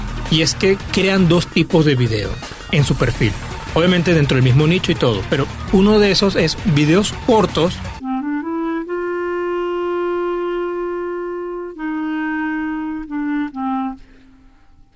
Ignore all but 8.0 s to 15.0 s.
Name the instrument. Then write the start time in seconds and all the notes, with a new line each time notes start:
clarinet
8.00 C4
8.21 D4
8.41 E4
8.85 F4
11.75 D#4
13.06 D4
13.51 C4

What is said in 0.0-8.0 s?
y es que crean dos tipos de video en su perfil. Obviamente dentro del mismo nicho y todo, pero uno de esos es videos cortos